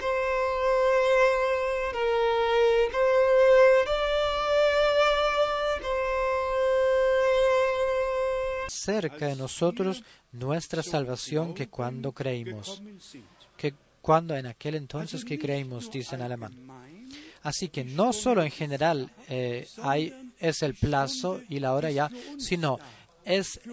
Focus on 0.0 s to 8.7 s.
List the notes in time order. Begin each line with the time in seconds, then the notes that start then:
0.00 C5
1.93 A#4
2.92 C5
3.86 D5
5.82 C5